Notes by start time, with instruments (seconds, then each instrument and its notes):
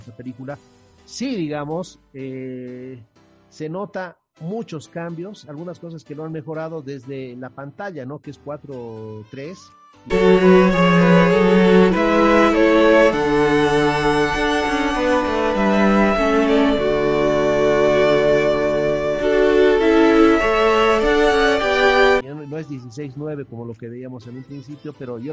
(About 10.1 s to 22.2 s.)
10.10 cello F#3, viola F#4, violin A4 C#5
10.41 violin B4
10.70 cello F3, viola G#4, violin C#5
10.99 violin B4
11.31 cello F#3, violin A4
11.60 viola F#4
11.90 cello G#3, viola E4, violin B4 E5
12.51 cello A3, violin A4 C#5
13.12 cello D3, viola D4, violin F#5
14.35 cello D4
14.66 cello C#4
14.94 cello B3, violin B4
15.25 cello A3
15.55 cello G3, violin E5
16.15 cello A3, viola C#4, violin A4
16.48 violin D5
16.77 cello D3, viola A3, violin F#4
19.19 cello D4, viola F#4, violin A4
19.78 cello C#4, viola E4, violin E5
20.39 cello A3, viola A4, violin C#5
20.99 cello D4, violin D5 F#5
21.30 cello C#4
21.59 cello B3, viola G4, violin G5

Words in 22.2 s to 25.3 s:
no es 16.9 como lo que veíamos en un principio, pero yo